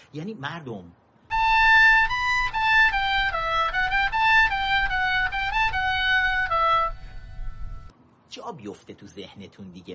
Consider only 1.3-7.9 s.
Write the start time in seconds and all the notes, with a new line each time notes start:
1.30 A5
2.09 B5
2.53 A5
2.92 G5
3.32 E5
3.72 F#5
3.89 G5
4.12 A5
4.50 G5
4.89 F#5
5.31 G5
5.51 A5
5.72 F#5
6.49 E5